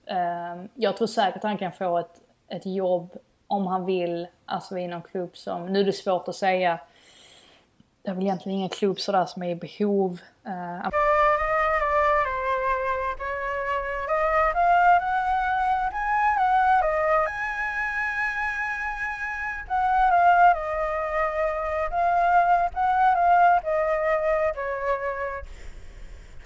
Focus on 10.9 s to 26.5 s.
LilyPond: \new Staff \with { instrumentName = "flute" } { \time 4/4 \tempo 4 = 132 d''4 dis''4 d''4 c''4~ | c''4 cis''2 dis''4 | f''4 fis''2 gis''4 | fis''4 dis''4 gis''2~ |
gis''2.~ gis''16 fis''8.~ | fis''16 f''4 dis''2~ dis''8.~ | dis''16 f''4.~ f''16 fis''4 f''4 | dis''2 cis''2 | }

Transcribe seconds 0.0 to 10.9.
Uh, jag tror säkert att han kan få ett, ett jobb om han vill, alltså i någon klubb som, nu är det svårt att säga det är väl egentligen ingen klubb sådär som är i behov. Uh,